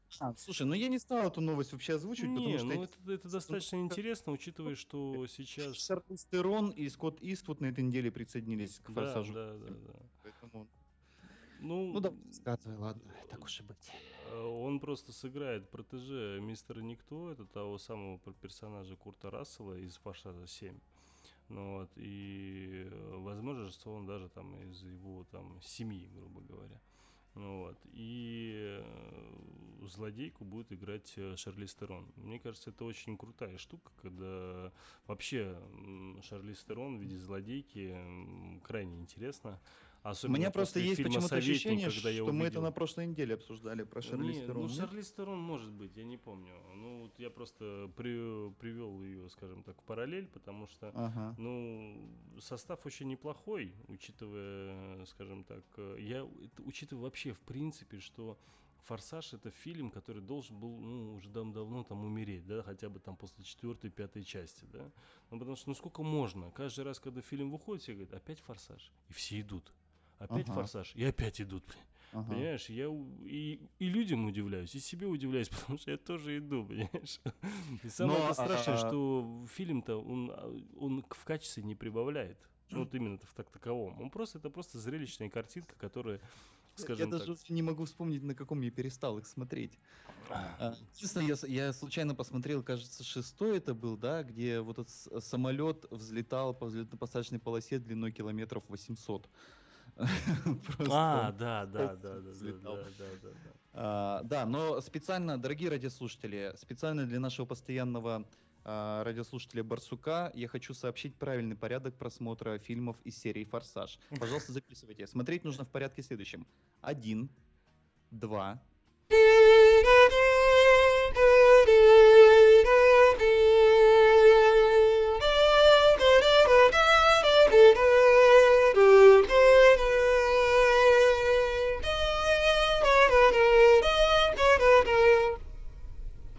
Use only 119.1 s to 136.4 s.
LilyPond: \new Staff \with { instrumentName = "violin" } { \time 4/4 \tempo 4 = 118 a'4. b'8 c''2 | b'4 a'2 b'4 | a'1 | d''4. c''8 d''8 b'8 e''4 |
d''8 a'8 b'2 g'4 | c''4 b'2.~ | b'4 dis''2 cis''8 b'8 | ais'4 dis''4 cis''8 b'8 ais'4 | }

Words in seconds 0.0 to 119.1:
А, слушай, ну я не стал эту новость вообще озвучивать, не, потому что... ну это, это достаточно ну, интересно, учитывая, что сейчас... Шарлиз Терон и Скотт Иствуд на этой неделе присоединились к «Форсажу». Да, да, да. да. Поэтому... Ну, ну да, сказывай, ладно, так уж и быть. Э, он просто сыграет протеже мистера Никто, это того самого персонажа Курта Рассела из «Форсажа 7». Ну вот, и э, возможно, что он даже там из его там семьи, грубо говоря. Ну вот. И э, злодейку будет играть Шарли Стерон. Мне кажется, это очень крутая штука, когда вообще Шарли Стерон в виде злодейки крайне интересно. Особенно У меня просто есть почему-то ощущение, когда я что мы это увидел. на прошлой неделе обсуждали про Шарлиз Не, Терон. ну, нет? Шарлиз Терон может быть, я не помню. Ну, вот я просто при- привел ее, скажем так, в параллель, потому что, Ага. ну, состав очень неплохой, учитывая, скажем так, э, я это учитывая вообще в принципе, что Форсаж это фильм, который должен был, ну, уже дав- давно там умереть, да, хотя бы там после четвертой, пятой части, да. Ну, потому что, ну, сколько можно? Каждый раз, когда фильм выходит, все говорят, опять Форсаж. И все идут. Опять Ага. Форсаж. И опять идут. блин. ага. Понимаешь, я и, и людям удивляюсь, и себе удивляюсь, потому что я тоже иду, понимаешь. И самое Но, страшное, а- что фильм-то он, а, он в качестве не прибавляет. Ну, Вот именно в так таковом. Он просто это просто зрелищная картинка, которая, скажем я так, даже не могу вспомнить, на каком я перестал их смотреть. А, Единственное, я, я случайно посмотрел, кажется, шестой это был, да, где вот этот самолет взлетал по взлетно-посадочной полосе длиной километров 800. А, да, да, да, да, да, да, да. А, да, но специально, дорогие радиослушатели, специально для нашего постоянного а, радиослушателя Барсука я хочу сообщить правильный порядок просмотра фильмов из серии «Форсаж». Пожалуйста, записывайте. Смотреть нужно в порядке следующем. Один, два,